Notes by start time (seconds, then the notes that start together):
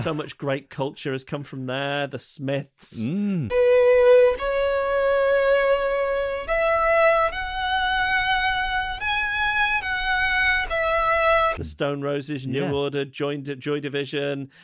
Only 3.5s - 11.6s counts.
3.50 B4
4.38 C#5
6.47 E5
7.31 F#5
9.00 G#5
9.81 F#5
10.69 E5